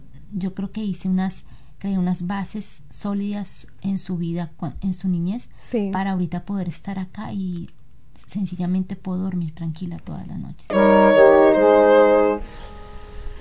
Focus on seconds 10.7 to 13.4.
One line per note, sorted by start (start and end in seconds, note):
10.70 11.13 G3
10.70 12.39 D#4
10.70 11.13 A#4
10.70 11.53 C#5
11.13 11.55 D#3
11.13 11.55 G4
11.53 12.40 G#3
11.53 12.40 G#4
11.53 12.38 C5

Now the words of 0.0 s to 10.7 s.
yo creo que hice unas, creé unas bases sólidas en su vida, en su niñez, Sí. para ahorita poder estar acá y sencillamente puedo dormir tranquila todas las noches.